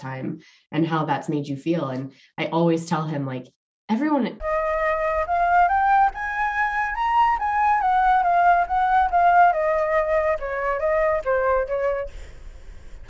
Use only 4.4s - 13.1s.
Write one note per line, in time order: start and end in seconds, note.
4.40 5.25 D#5
5.26 5.68 F5
5.68 6.10 G5
6.14 6.95 G#5
6.95 7.37 A#5
7.38 7.81 G#5
7.81 8.23 F#5
8.23 8.65 F5
8.67 9.09 F#5
9.10 9.52 F5
9.52 10.37 D#5
10.39 10.79 C#5
10.79 11.21 D#5
11.24 11.66 C5
11.66 12.09 C#5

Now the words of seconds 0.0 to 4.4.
time and how that's made you feel. And I always tell him, like, everyone,